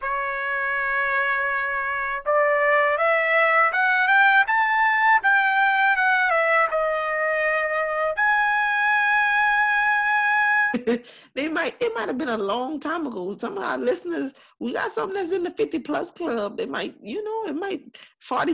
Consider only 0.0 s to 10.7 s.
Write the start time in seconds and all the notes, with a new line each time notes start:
0.01 C#5
2.25 D5
2.97 E5
3.72 F#5
4.07 G5
4.47 A5
5.23 G5
5.96 F#5
6.30 E5
6.70 D#5
8.16 G#5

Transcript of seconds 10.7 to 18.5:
they might it might have been a long time ago some of our listeners we got something that's in the 50 plus club they might you know it might 40